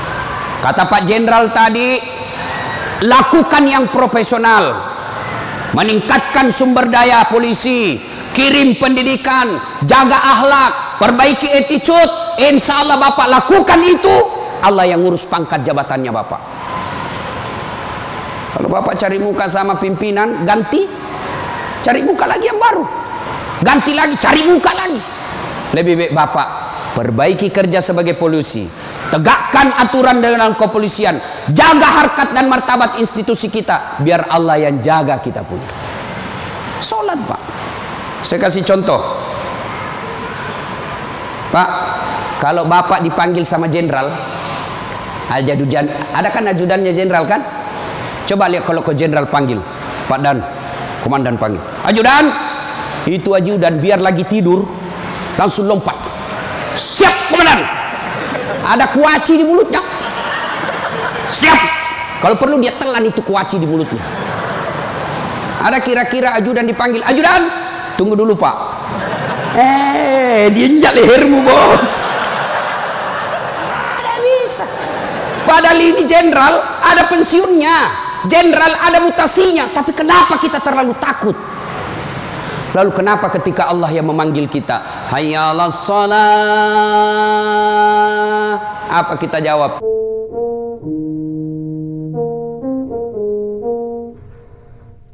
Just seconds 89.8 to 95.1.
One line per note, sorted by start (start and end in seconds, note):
89.80 90.29 A3
90.31 90.80 A#3
90.82 92.13 D#3
92.13 92.61 A#3
92.61 92.86 C4
92.90 93.12 A#3
93.12 93.62 G#3
93.62 94.11 A#3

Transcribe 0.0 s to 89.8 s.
Kata Pak Jenderal tadi, lakukan yang profesional. Meningkatkan sumber daya polisi. Kirim pendidikan. Jaga akhlak. Perbaiki attitude. Insya Allah Bapak lakukan itu. Allah yang ngurus pangkat jabatannya Bapak. Kalau Bapak cari muka sama pimpinan ganti. Cari muka lagi yang baru. Ganti lagi cari muka lagi. Lebih baik Bapak perbaiki kerja sebagai polisi tegakkan aturan dengan kepolisian. Jaga harkat dan martabat institusi kita biar Allah yang jaga kita punya. Sholat pak. Saya kasih contoh. Pak kalau bapak dipanggil sama jenderal ajadujan ada kan ajudannya jenderal kan? Coba lihat kalau ke jenderal panggil. Pak dan komandan panggil. Ajudan itu ajudan biar lagi tidur langsung lompat. Siap komandan ada kuaci di mulutnya. Siap. Kalau perlu dia telan itu kuaci di mulutnya. Ada kira-kira ajudan dipanggil. Ajudan! Tunggu dulu pak. Eh dia injak lehermu bos. Ada bisa. Padahal ini jenderal ada pensiunnya. Jenderal ada mutasinya. Tapi kenapa kita terlalu takut Lalu kenapa ketika Allah yang memanggil kita, hayyalah salat, apa kita jawab?